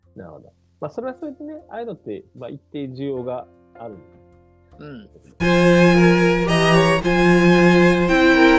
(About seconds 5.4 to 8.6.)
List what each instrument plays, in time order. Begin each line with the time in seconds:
5.40 cello F3, viola F4, violin C5 G#5
5.95 violin A#4
6.44 cello E3, viola G4, violin D#5 A#5
6.74 violin C#5
7.02 cello F3, viola F4, violin C5 G#5
8.08 cello C4, viola E4, violin G5
8.34 violin A#4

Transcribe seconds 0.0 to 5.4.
なるほど。まあ、それはそれでね、ああいうのって、まあ、一定需要がある。うん。